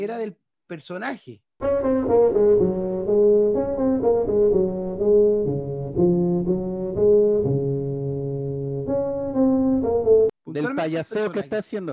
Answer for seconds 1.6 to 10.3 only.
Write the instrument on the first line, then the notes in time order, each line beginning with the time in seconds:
tuba
1.61 C#4
1.83 C4
2.08 A#3
2.33 G#3
2.59 F#3
3.06 G#3
3.54 C#4
3.77 C4
4.02 A#3
4.26 G#3
4.52 F#3
4.99 G#3
5.45 C#3
5.96 F3
6.46 F#3
6.95 G#3
7.44 C#3
8.86 C#4
9.34 C4
9.83 A#3
10.04 A3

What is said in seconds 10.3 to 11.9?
Del payaseo que está haciendo.